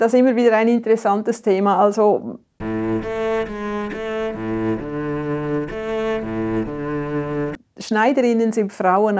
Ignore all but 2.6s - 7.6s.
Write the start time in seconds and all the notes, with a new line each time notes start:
2.60 A2
3.02 A3
3.47 G#3
3.92 A3
4.34 A2
4.80 D3
5.70 A3
6.23 A2
6.66 D3